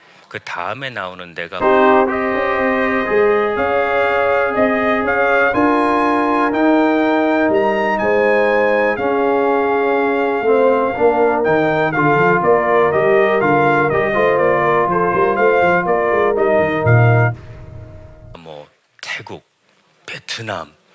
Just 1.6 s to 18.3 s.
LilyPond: <<
  \new Staff \with { instrumentName = "trumpet" } { \time 4/4 \tempo 4 = 122 c''4 dis''2. | f''2 dis''4 f''4 | gis''2 g''2 | ais''4 gis''2 f''4~ |
f''1 | g''4 f''4 d''4 dis''4 | f''4 dis''4 d''4 c''4 | f''4 d''4 dis''4 f''4 | }
  \new Staff \with { instrumentName = "horn" } { \time 4/4 g'4 c''2. | cis''2 dis''4 cis''4 | ais'1~ | ais'4 c''2 gis'4~ |
gis'2 c''4 ais'4~ | ais'4 a'4 ais'2~ | ais'4. c''4 ais'8 a'8 ais'8 | c''4 ais'2. | }
  \new Staff \with { instrumentName = "trombone" } { \time 4/4 dis'4 g'2 gis'4~ | gis'1 | f'2 dis'2~ | dis'2. cis'4~ |
cis'2 c'4 d'4 | dis'4 f'2 g'4 | f'4 g'8 f'2~ f'8~ | f'2 dis'2 | }
  \new Staff \with { instrumentName = "tuba" } { \time 4/4 c'4. cis'8 c'4 gis4 | cis'2 c'4 cis'4 | d'2 dis'2 | g4 gis2 cis'4~ |
cis'2 a4 ais4 | dis4 d8 f8 ais4 g4 | d4 g8 a8 ais4 f8 g8 | a8 f8 ais8 gis8 g8 dis8 ais,4 | }
>>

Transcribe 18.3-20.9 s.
뭐 태국, 베트남,